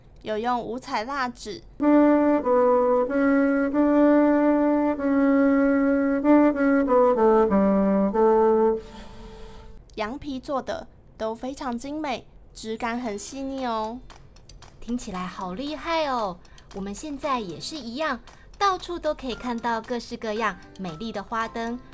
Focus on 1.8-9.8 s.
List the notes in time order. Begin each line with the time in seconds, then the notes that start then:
1.80 D4
2.43 B3
3.08 C#4
3.71 D4
4.97 C#4
6.22 D4
6.53 C#4
6.86 B3
7.15 A3
7.49 G3
8.12 A3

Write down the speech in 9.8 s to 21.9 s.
羊皮做的，都非常精美，质感很细腻哦。听起来好厉害哦！我们现在也是一样。到处都可以看到各式各样美丽的花灯，